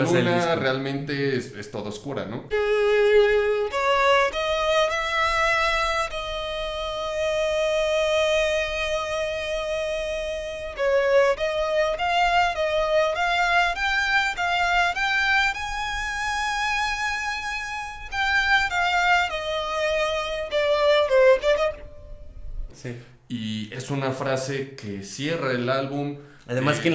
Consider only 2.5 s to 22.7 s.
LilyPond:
\new Staff \with { instrumentName = "violin" } { \time 4/4 \tempo 4 = 100 gis'2 cis''4 dis''4 | e''2 dis''2~ | dis''1~ | dis''4.~ dis''16 cis''4 dis''4 f''16~ |
f''8. dis''4 f''4 g''4 f''16~ | f''8. g''4 gis''2~ gis''16~ | gis''2 g''4 f''4 | dis''2 d''4 c''8 d''16 dis''16 | }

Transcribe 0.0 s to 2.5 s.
luna, realmente es, es todo oscura, ¿no?